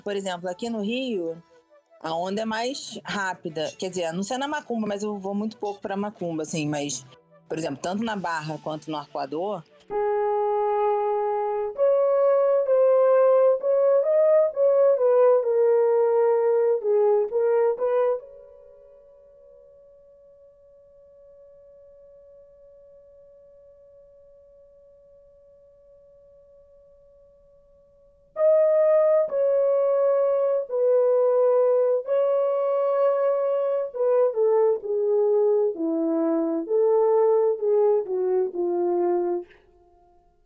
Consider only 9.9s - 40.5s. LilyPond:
\new Staff \with { instrumentName = "horn" } { \time 4/4 \tempo 4 = 65 gis'2 cis''4 c''4 | cis''8 dis''8 cis''8 b'8 ais'4. gis'8 | ais'8 b'8 cis''2.~ | cis''1~ |
cis''1 | dis''4 cis''4. b'4. | cis''2 b'8 a'8 gis'4 | e'4 a'4 gis'8 fis'8 f'4 | }